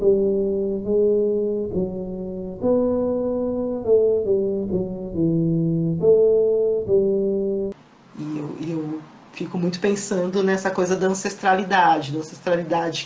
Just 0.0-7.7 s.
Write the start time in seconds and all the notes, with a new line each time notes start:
0.00 G3
0.84 G#3
1.73 F#3
2.61 B3
3.85 A3
4.25 G3
4.71 F#3
5.14 E3
6.00 A3
6.86 G3